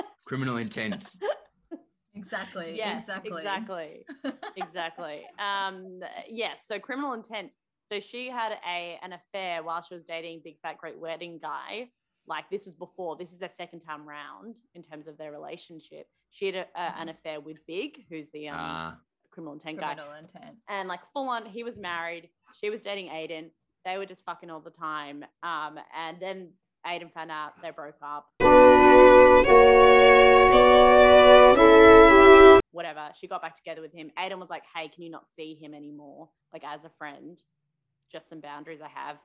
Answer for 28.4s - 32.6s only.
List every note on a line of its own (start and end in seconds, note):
28.40 29.44 B3
28.40 29.44 D4
28.40 29.45 F#4
28.40 29.44 B4
29.44 30.52 A#3
29.44 31.54 F#4
29.44 30.49 C#5
29.44 31.03 C#5
30.52 31.52 B3
30.52 31.56 D5
31.03 31.56 B4
31.52 32.57 C#4
31.52 32.60 E4
31.52 32.09 A4
31.52 32.60 E5
32.09 32.60 G4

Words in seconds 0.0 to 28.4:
criminal intent exactly. yes, exactly. exactly. exactly. Um, yes. So criminal intent. So she had a an affair while she was dating big fat great wedding guy. Like this was before. This is their second time round in terms of their relationship. She had a, a, an affair with Big, who's the um, Ah, criminal intent guy, Criminal intent. and like full on. He was married. She was dating Aiden. They were just fucking all the time. Um, and then Aiden found out they broke up.